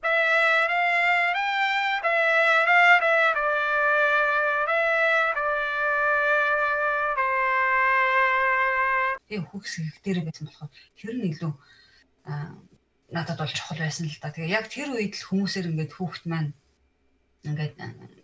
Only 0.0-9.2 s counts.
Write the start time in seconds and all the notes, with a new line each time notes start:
0.03 E5
0.68 F5
1.34 G5
2.03 E5
2.66 F5
3.00 E5
3.35 D5
4.67 E5
5.35 D5
7.16 C5